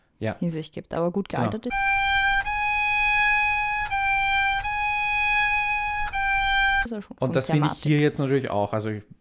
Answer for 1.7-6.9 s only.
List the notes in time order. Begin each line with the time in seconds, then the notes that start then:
1.70 G5
2.44 G#5
3.90 G5
4.63 G#5
6.12 G5